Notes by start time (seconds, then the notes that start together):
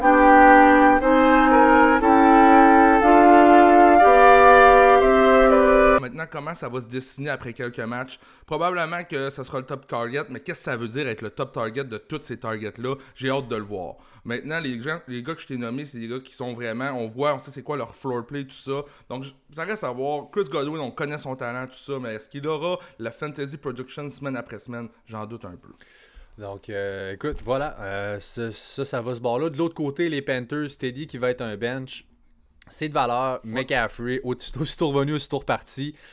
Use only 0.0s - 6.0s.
0.00 B3 D4 G4 G5
1.00 C4 D#4 C5 G#5
1.51 A#4
2.00 C#4 E4 A4 G5
3.01 D4 F4 F5
3.98 B3 G4 D5
5.00 C4 C5 E5
5.50 B4 D5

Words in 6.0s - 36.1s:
Maintenant, comment ça va se dessiner après quelques matchs? Probablement que ça sera le top target, mais qu'est-ce que ça veut dire être le top target de tous ces targets-là? J'ai hâte de le voir. Maintenant, les, gens, les gars que je t'ai nommés, c'est des gars qui sont vraiment. On voit, on sait c'est quoi leur floor play, tout ça. Donc, ça reste à voir. Chris Godwin, on connaît son talent, tout ça, mais est-ce qu'il aura la fantasy production semaine après semaine? J'en doute un peu. Donc, euh, écoute, voilà. euh, ça, ça, ça va se barrer là. De l'autre côté, les Panthers, Teddy qui va être un bench. C'est de valeur. McCaffrey, aussitôt aussitôt revenu, aussitôt reparti.